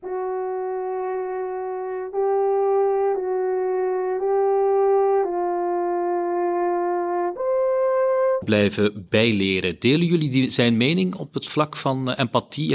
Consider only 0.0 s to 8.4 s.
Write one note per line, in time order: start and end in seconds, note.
0.02 2.12 F#4
2.12 3.15 G4
3.15 4.19 F#4
4.19 5.23 G4
5.23 7.34 F4
7.36 8.41 C5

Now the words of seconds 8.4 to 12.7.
blijven bijleren. Delen jullie die, zijn mening op het vlak van eh, empathie